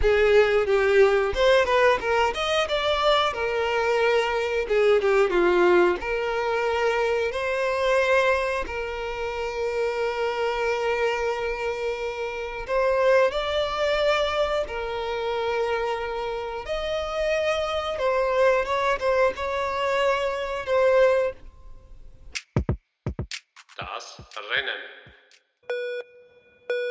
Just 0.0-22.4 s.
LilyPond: \new Staff \with { instrumentName = "violin" } { \time 4/4 \tempo 4 = 90 gis'4 g'4 c''8 b'8 ais'8 dis''8 | d''4 ais'2 gis'8 g'8 | f'4 ais'2 c''4~ | c''4 ais'2.~ |
ais'2. c''4 | d''2 ais'2~ | ais'4 dis''2 c''4 | cis''8 c''8 cis''2 c''4 | }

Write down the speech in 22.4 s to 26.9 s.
Das Rennen.